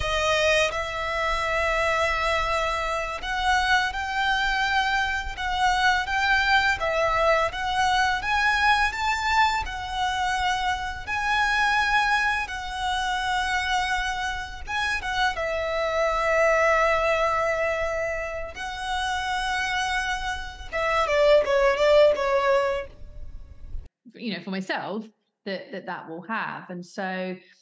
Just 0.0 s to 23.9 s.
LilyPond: \new Staff \with { instrumentName = "violin" } { \time 4/4 \tempo 4 = 84 dis''4 e''2.~ | e''8 fis''4 g''2 fis''8~ | fis''8 g''4 e''4 fis''4 gis''8~ | gis''8 a''4 fis''2 gis''8~ |
gis''4. fis''2~ fis''8~ | fis''8 gis''8 fis''8 e''2~ e''8~ | e''2 fis''2~ | fis''4 e''8 d''8 cis''8 d''8 cis''4 | }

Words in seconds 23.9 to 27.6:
you know, for myself that that that will have, and so